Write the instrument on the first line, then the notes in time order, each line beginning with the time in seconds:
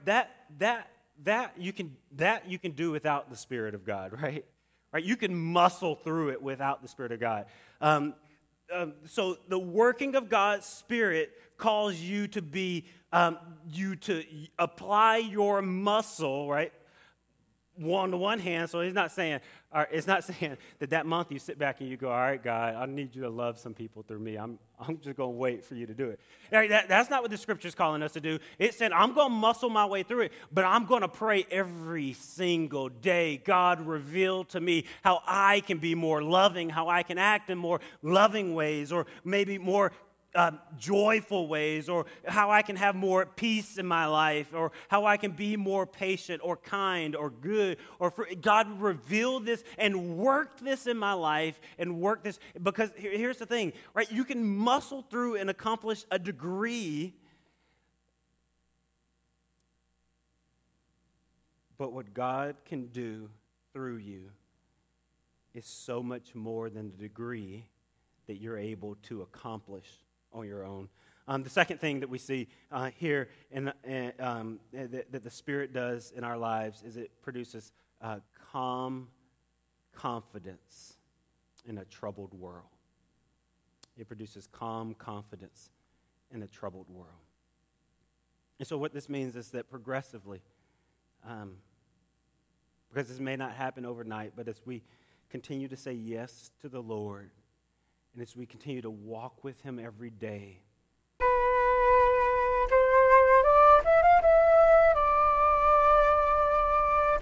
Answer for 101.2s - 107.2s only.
flute
101.20 B4
102.70 C5
103.43 D5
103.84 E5
104.02 F5
104.21 E5
104.94 D5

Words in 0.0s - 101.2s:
That, that, that you can, that you can do without the Spirit of God, right? Right? You can muscle through it without the Spirit of God. Um, um, so the working of God's Spirit calls you to be, um, you to apply your muscle, right? On the one hand, so he's not saying, or it's not saying that that month you sit back and you go, all right, God, I need you to love some people through me. I'm, I'm just going to wait for you to do it. That, that's not what the scripture is calling us to do. It said, I'm going to muscle my way through it, but I'm going to pray every single day. God, reveal to me how I can be more loving, how I can act in more loving ways, or maybe more uh, joyful ways, or how I can have more peace in my life, or how I can be more patient, or kind, or good, or for, God reveal this and work this in my life and work this because here, here's the thing, right? You can muscle through and accomplish a degree. But what God can do through you is so much more than the degree that you're able to accomplish on your own. Um, the second thing that we see uh, here in, uh, um, that, that, the Spirit does in our lives is it produces uh, calm confidence in a troubled world. It produces calm confidence in a troubled world. And so, what this means is that progressively, um, because this may not happen overnight, but as we continue to say yes to the Lord, and as we continue to walk with Him every day,